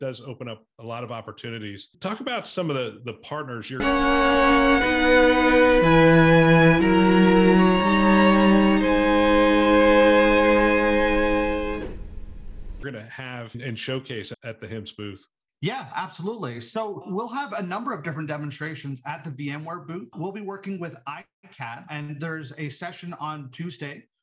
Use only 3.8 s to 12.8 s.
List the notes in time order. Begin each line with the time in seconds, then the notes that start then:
3.80 A#3 C#4 C#5 F#5
4.80 B3 D#4 B4
5.81 E3 E4 G#5
6.79 F#3 A#4 A#5
7.57 C#5
7.81 G3 D#4
8.80 G#3 C5 G#5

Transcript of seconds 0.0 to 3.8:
does open up a lot of opportunities talk about some of the the partners you're